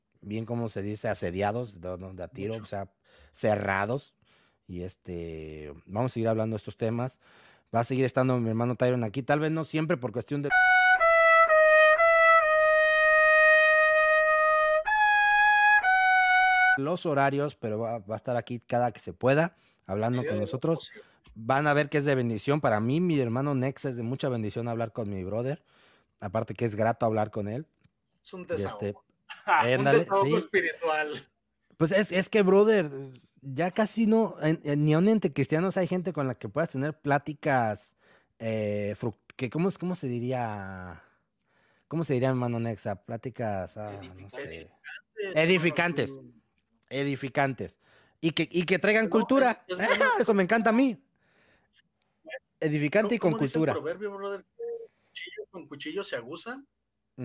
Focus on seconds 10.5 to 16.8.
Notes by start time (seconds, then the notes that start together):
10.50 F#5
10.99 E5
11.48 D#5
11.97 E5
12.41 D#5
14.85 G#5
15.82 F#5